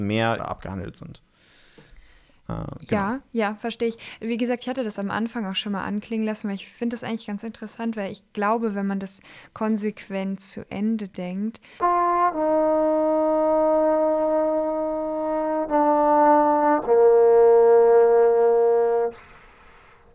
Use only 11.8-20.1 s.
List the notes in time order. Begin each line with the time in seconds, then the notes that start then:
11.80 F4
12.32 D#4
15.68 D4
16.85 A#3